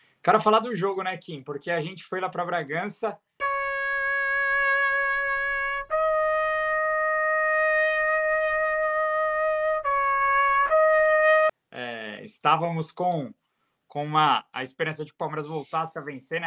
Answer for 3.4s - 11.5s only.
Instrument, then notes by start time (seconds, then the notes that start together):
trumpet
3.40 C#5
5.90 D#5
9.84 C#5
10.69 D#5